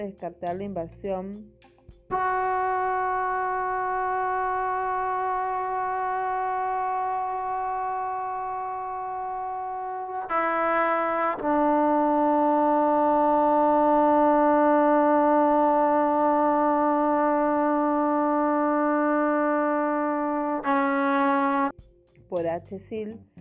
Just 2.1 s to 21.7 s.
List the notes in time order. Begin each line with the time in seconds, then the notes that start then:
2.10 F#4
10.29 E4
11.38 D4
20.64 C#4